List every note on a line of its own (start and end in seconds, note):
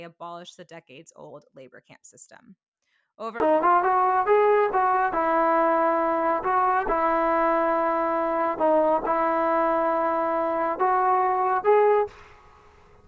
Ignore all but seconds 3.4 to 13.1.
3.40 3.62 D#4
3.62 3.82 F4
3.82 4.26 F#4
4.26 4.69 G#4
4.72 5.12 F#4
5.12 6.43 E4
6.43 6.86 F#4
6.88 8.58 E4
8.58 9.01 D#4
9.05 10.79 E4
10.79 11.64 F#4
11.64 12.07 G#4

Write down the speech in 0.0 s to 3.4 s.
abolished the decades old labor camp system. Over